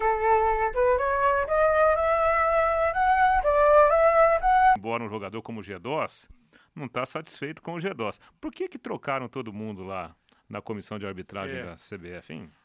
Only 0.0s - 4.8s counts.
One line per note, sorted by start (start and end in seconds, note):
0.00 0.73 A4
0.73 0.98 B4
0.98 1.46 C#5
1.47 1.95 D#5
1.95 2.93 E5
2.93 3.41 F#5
3.43 3.90 D5
3.90 4.39 E5
4.40 4.76 F#5